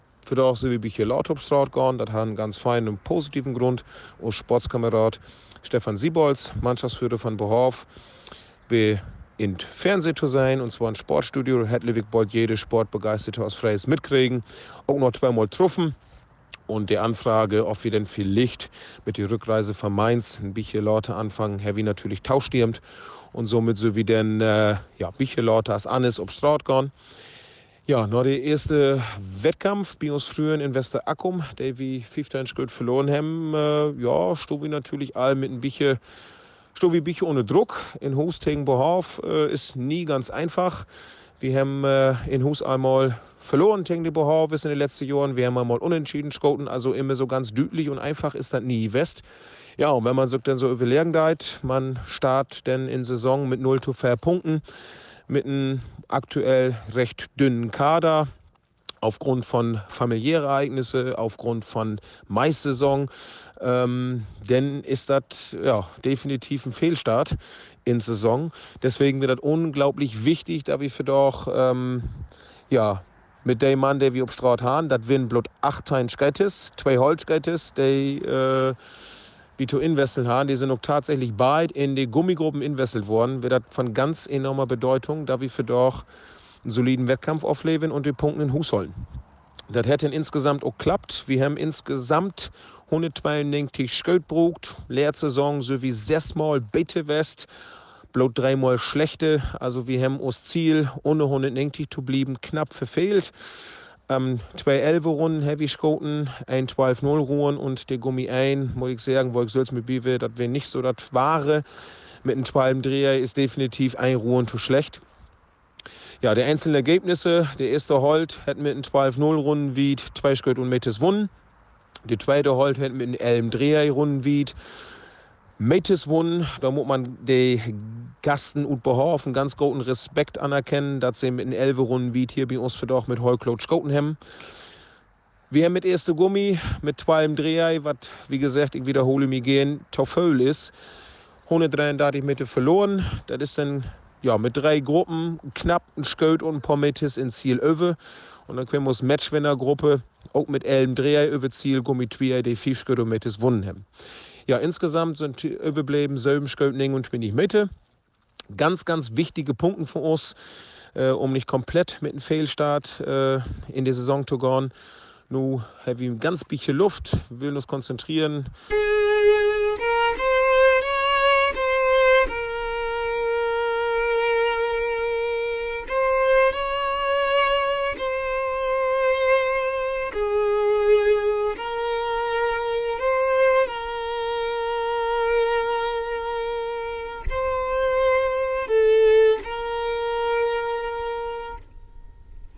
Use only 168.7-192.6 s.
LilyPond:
\new Staff \with { instrumentName = "violin" } { \time 4/4 \tempo 4 = 84 gis'4. ais'8 c''4 cis''4 | c''4 ais'2.~ | ais'2 c''4 cis''4~ | cis''4 c''2. |
gis'2 ais'2 | c''4 ais'2.~ | ais'2 c''2 | a'4 ais'2. | }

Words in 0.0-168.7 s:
für das sind wir ein bisschen laut auf Straat gegangen. Das hat einen ganz feinen und positiven Grund. Unser Sportskamerad Stefan Siebolz, Mannschaftsführer von Bohof, be in Fernsehen zu sein, und zwar ein Sportstudio. Hedlewig wollte jede Sportbegeisterte aus Freies mitkriegen. Auch noch zweimal truffen. Und die Anfrage, ob wir denn vielleicht mit der Rückreise von Mainz ein bisschen Leute anfangen, wie natürlich tauschtierend. Und somit so wie denn, äh, ja, bisschen Leute als Annes ob Straat gehen. Ja, noch der erste Wettkampf bei uns früher in Westerakkum, der wie 15 Schritt verloren haben. Äh, ja, stod wir natürlich all mit ein bisschen, stod wie bisschen ohne Druck. In Hus gegen Bohof äh, ist nie ganz einfach. Wir haben äh, in Hus einmal verloren gegen die Bohof in den letzten Jahren. Wir haben einmal unentschieden geschoten, also immer so ganz düdlich und einfach ist das nie West. Ja, und wenn man sich dann so überlegen geht, man startet dann in Saison mit 0 zu 4 Punkten mit einem aktuell recht dünnen Kader aufgrund von familiären Ereignissen, aufgrund von Maissaison, ähm, denn ist das ja, definitiv ein Fehlstart in Saison. Deswegen wird das unglaublich wichtig, da wir für doch ähm, ja, mit dem Mann, der wir auf Straat haben, das bloß acht Tein Skettis, zwei Holzskettis, die äh, wie zu investeln haben, die sind auch tatsächlich bald in die Gummigruppen investet worden, wird das von ganz enormer Bedeutung, da wir für doch einen soliden Wettkampf aufleben und die Punkte in Hus holen. Das hätte insgesamt auch klappt. Wir haben insgesamt 192 Sköld brugt, Lehrsaison sowie sechsmal Bitte West, bloß dreimal schlechte. Also wir haben uns Ziel, ohne 190 zu bleiben, knapp verfehlt. Ähm, zwei 11 Runden Heavy Skoten, ein 12-0 Ruhen und der Gummi ein, muss ich sagen, wo ich soll's mit Bive, das wäre nicht so das Wahre. Mit einem 12 Dreher ist definitiv ein Ruhen zu schlecht. Ja, die einzelnen Ergebnisse, der erste Holt hat mit einem 12-0 Runden wie zwei Schritt und Metes wunnen. Der zweite Holt hat mit einem 11 Dreher Runden wie Metes wunnen. Da muss man die Gasten und Behofen ganz großen Respekt anerkennen, dass sie mit den elf Runden wie hier bei uns für doch mit Heulklot Skoten haben. Wir haben mit erste Gummi, mit zweiem Dreher, was wie gesagt, ich wiederhole mich gehen, Toffel ist. 133 Meter verloren. Das ist dann ja, mit drei Gruppen, knapp ein Sköt und ein paar Metis ins Ziel öwe. Und dann können wir uns Matchwinnergruppe auch mit elf Dreher über Ziel Gummi Twier, die fünf Sköt und Metis wunnen haben. Ja, insgesamt sind überblieben sieben Skötning und bin ich Mitte. Ganz, ganz wichtige Punkte für uns, äh, um nicht komplett mit einem Fehlstart äh, in die Saison zu gehen. Nu haben wir ganz bisschen Luft, wir wollen uns konzentrieren,